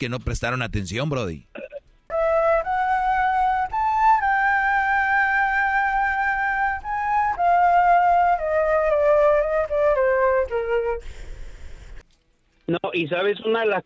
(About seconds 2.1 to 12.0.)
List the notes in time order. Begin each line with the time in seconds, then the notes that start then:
2.10 E5
2.63 F#5
3.71 A5
4.20 G5
6.83 G#5
7.36 F5
8.38 D#5
8.90 D5
9.40 D#5
9.69 D5
9.95 C5
10.49 A#4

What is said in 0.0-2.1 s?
que no prestaron atención, Brody.